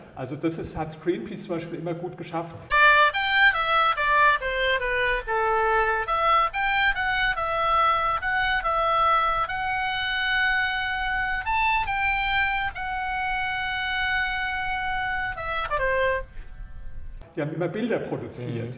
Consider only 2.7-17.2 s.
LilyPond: \new Staff \with { instrumentName = "oboe" } { \time 4/4 \tempo 4 = 142 d''4 g''4 e''4 d''4 | c''4 b'4 a'2 | e''4 g''4 fis''4 e''4~ | e''4 fis''4 e''2 |
fis''1~ | fis''8. a''4 g''2 fis''16~ | fis''1~ | fis''2 e''8. d''16 c''4 | }